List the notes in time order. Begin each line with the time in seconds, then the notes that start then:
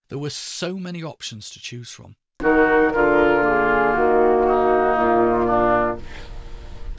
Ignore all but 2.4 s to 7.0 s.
2.40 D#3 D#4 F#4 A#4
2.93 D3 F4
3.41 A#3 G#4
3.93 D#3 F#4
4.46 D#4
4.96 A#2 F4
5.46 D4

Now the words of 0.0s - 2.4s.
There were so many options to choose from,